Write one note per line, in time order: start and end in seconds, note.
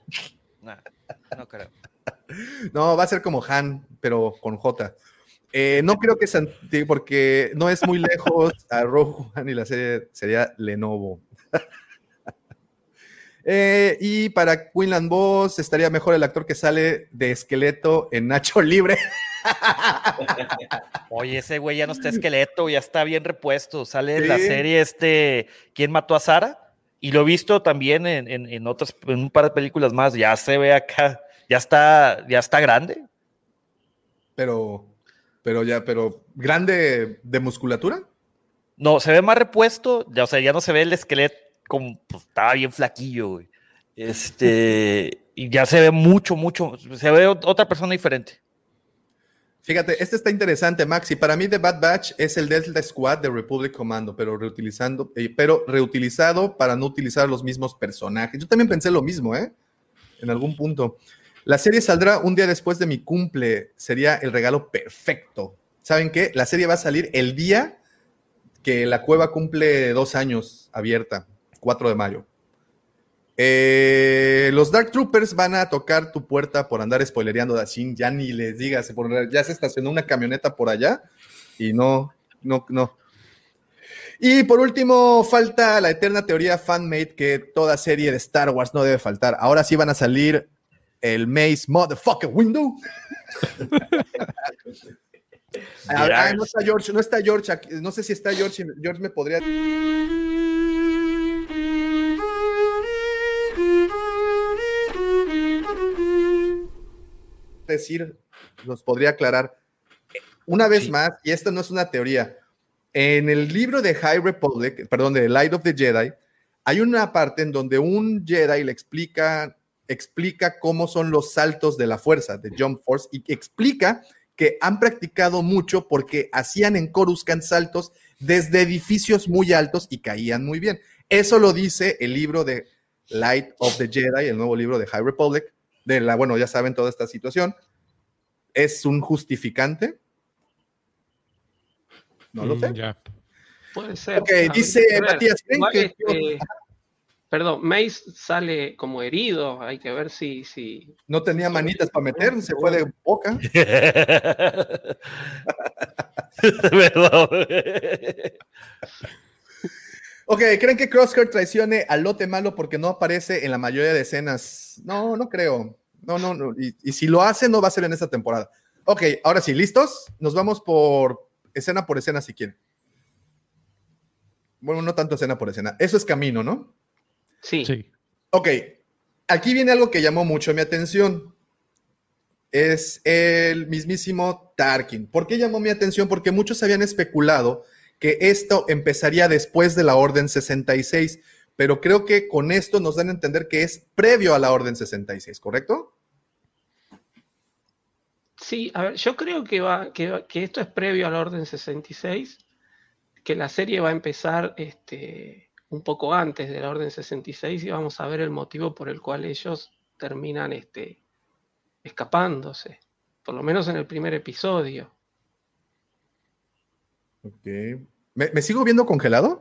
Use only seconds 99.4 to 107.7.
99.40 100.07 D#4
100.07 101.45 E4
101.49 102.17 D#4
102.17 102.83 G#4
102.83 103.52 A#4
103.56 103.89 F4
103.89 104.57 G#4
104.57 104.91 A#4
104.94 105.26 F#4
105.26 105.61 D#4
105.64 105.76 G#4
105.76 105.94 F#4
105.96 106.65 F4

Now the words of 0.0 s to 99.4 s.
no, creo. No, va a ser como Han, pero con J. Eh, no creo que Santi, porque no es muy lejos a Rojo y la serie sería Lenovo. Eh, y para Quinlan Boss estaría mejor el actor que sale de esqueleto en Nacho Libre. Oye, ese güey ya no está esqueleto, ya está bien repuesto. Sale en la serie este ¿Quién mató a Sara? Y lo he visto también en, otras, en un par de películas más. Ya se ve acá, ya está, ya está grande. Pero, pero ya, pero grande de musculatura. No, se ve más repuesto, ya, o sea, ya no se ve el esqueleto como pues, estaba bien flaquillo, güey. Este, y ya se ve mucho, mucho, se ve otra persona diferente. Fíjate, este está interesante, Maxi. Para mí, The Bad Batch es el Delta Squad de Republic Commando, pero reutilizando, eh, pero reutilizado para no utilizar los mismos personajes. Yo también pensé lo mismo, ¿eh? En algún punto. La serie saldrá un día después de mi cumple. Sería el regalo perfecto. ¿Saben qué? La serie va a salir el día que la cueva cumple dos años abierta, 4 de mayo. Eh, los Dark Troopers van a tocar tu puerta por andar spoilereando Dashin. Ya ni les digas, ya se estacionó una camioneta por allá y no, no, no. Y por último, falta la eterna teoría fanmade que toda serie de Star Wars no debe faltar. Ahora sí van a salir el Maze Motherfucker Window. Ah, no está George, no está George, no sé si está George, George me podría